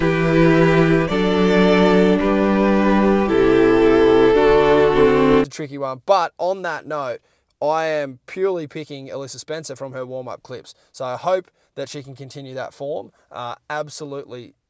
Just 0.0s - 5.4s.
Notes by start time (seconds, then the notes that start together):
0.00 E3 E4 G4 B4
1.07 F#3 D4 A4 D5
2.20 G3 G4 B4
3.27 C3 E4 A4
4.34 D3 D4 F#4
4.93 C4